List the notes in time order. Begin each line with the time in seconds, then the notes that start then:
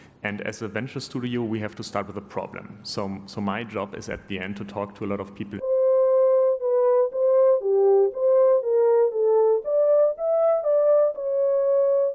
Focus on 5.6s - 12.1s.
5.60 C5
6.60 B4
7.11 C5
7.61 G4
8.13 C5
8.62 A#4
9.11 A4
9.64 D5
10.17 E5
10.63 D5
11.14 C#5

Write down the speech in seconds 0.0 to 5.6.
And as a venture studio, we have to start with a problem. So, so my job is at the end to talk to a lot of people